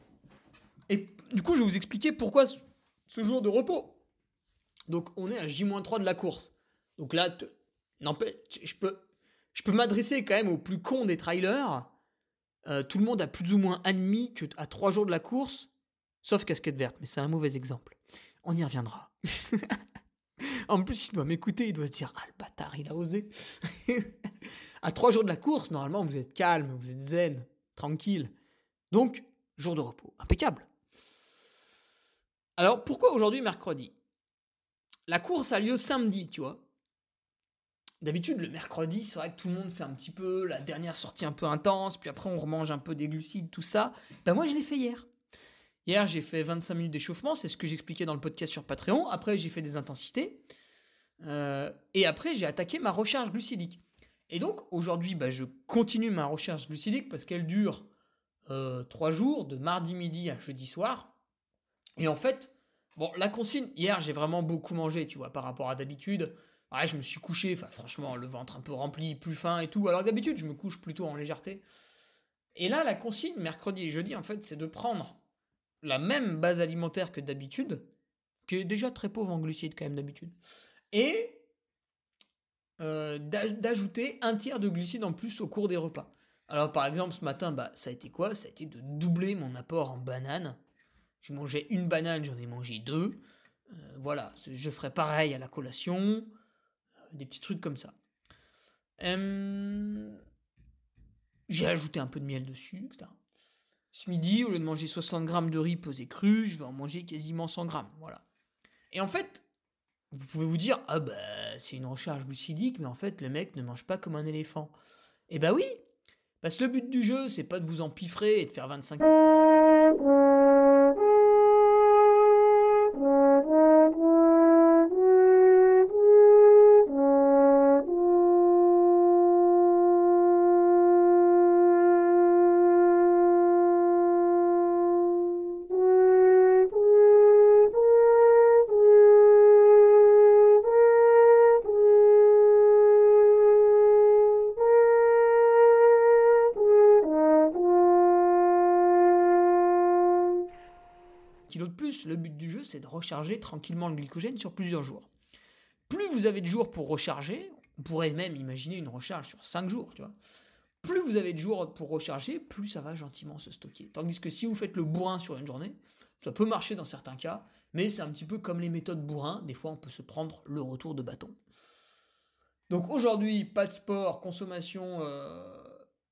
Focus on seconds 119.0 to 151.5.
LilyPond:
\new Staff \with { instrumentName = "horn" } { \time 4/4 \tempo 4 = 61 dis'4 cis'4 gis'2 | cis'8 dis'8 e'4 fis'4 gis'4 | cis'4 f'2.~ | f'1~ |
f'4 fis'4 gis'4 ais'4 | gis'2 ais'4 gis'4~ | gis'2 ais'2 | gis'8 dis'8 f'2. | }